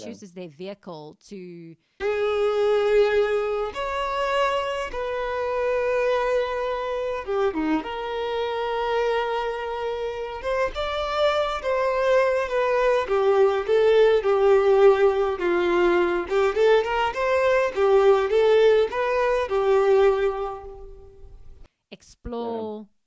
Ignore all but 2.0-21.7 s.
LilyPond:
\new Staff \with { instrumentName = "violin" } { \time 4/4 \tempo 4 = 103 gis'2. cis''4~ | cis''4 b'2.~ | b'4 g'8 dis'8 ais'2~ | ais'2~ ais'8 c''8 d''4~ |
d''8 c''4. b'4 g'4 | a'4 g'2 f'4~ | f'8 g'8 a'8 ais'8 c''4 g'4 | a'4 b'4 g'2 | }